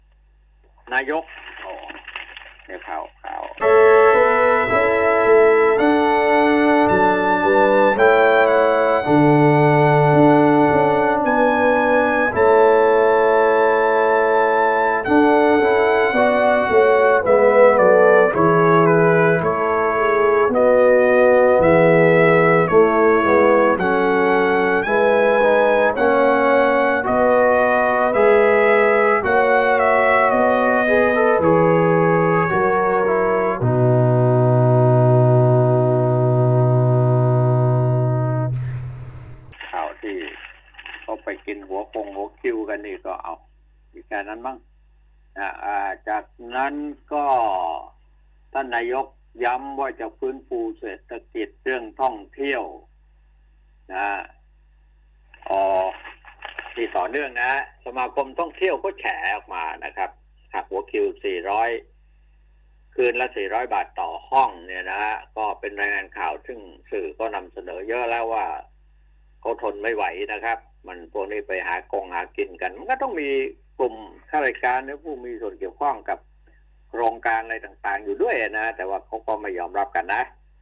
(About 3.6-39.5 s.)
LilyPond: <<
  \new Staff \with { instrumentName = "trumpet" } { \time 4/4 \tempo 4 = 55 e''2 fis''4 a''4 | g''8 fis''2~ fis''8 gis''4 | a''2~ a''8 fis''4.~ | fis''8 e''8 d''8 cis''8 b'8 cis''4 dis''8~ |
dis''8 e''4 cis''4 fis''4 gis''8~ | gis''8 fis''4 dis''4 e''4 fis''8 | e''8 dis''4 cis''2 b'8~ | b'1 | }
  \new Staff \with { instrumentName = "horn" } { \time 4/4 cis''8 b'8 a'2~ a'8 b'8 | cis''4 a'2 b'4 | cis''2~ cis''8 a'4 d''8 | cis''8 b'8 a'8 gis'4 a'8 gis'8 fis'8~ |
fis'8 gis'4 e'4 a'4 b'8~ | b'8 cis''4 b'2 cis''8~ | cis''4 b'4. ais'4 fis'8~ | fis'1 | }
  \new Staff \with { instrumentName = "trombone" } { \time 4/4 a'4 e'4 d'2 | e'4 d'2. | e'2~ e'8 d'8 e'8 fis'8~ | fis'8 b4 e'2 b8~ |
b4. a8 b8 cis'4 e'8 | dis'8 cis'4 fis'4 gis'4 fis'8~ | fis'4 gis'16 a'16 gis'4 fis'8 e'8 dis'8~ | dis'1 | }
  \new Staff \with { instrumentName = "tuba" } { \time 4/4 a8 b8 cis'8 a8 d'4 fis8 g8 | a4 d4 d'8 cis'8 b4 | a2~ a8 d'8 cis'8 b8 | a8 gis8 fis8 e4 a4 b8~ |
b8 e4 a8 gis8 fis4 gis8~ | gis8 ais4 b4 gis4 ais8~ | ais8 b4 e4 fis4 b,8~ | b,1 | }
>>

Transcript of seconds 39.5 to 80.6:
ข่าวที่เขาไปกินหัวคงหัวคิวกันนี่ก็เอามีแค่นั้นมั้งอ่าอ่าจากนั้นก็ท่านนายกย้ำว่าจะฟื้นฟูเศรษฐกิจเรื่องท่องเที่ยวนะอ๋อที่ต่อเนื่องนะสมาคมท่องเที่ยวก็แฉออกมานะครับหักหัวคิว 400 คืนละ 400 บาทต่อห้องเนี่ยนะฮะก็เป็นรายงานข่าวซึ่ง สื่อก็นำเสนอเยอะแล้วว่าเขาทนไม่ไหวนะครับมันพวกนี้ไปหากงหากินกัน มันก็ต้องมีกลุ่มข้าราชการหรือผู้มีส่วนเกี่ยวข้องกับโครงการอะไรต่างๆ อยู่ด้วยนะ แต่ว่าเขาก็ไม่ยอมรับกันนะ